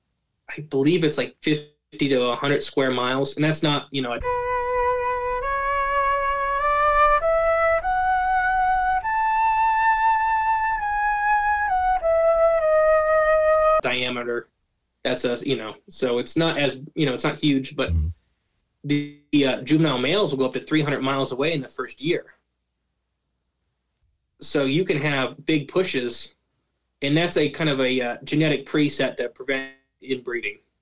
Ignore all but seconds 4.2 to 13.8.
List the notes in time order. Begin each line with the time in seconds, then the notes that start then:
4.22 B4
5.41 C#5
6.59 D5
7.21 E5
7.81 F#5
9.02 A5
10.79 G#5
11.68 F#5
12.01 E5
12.60 D#5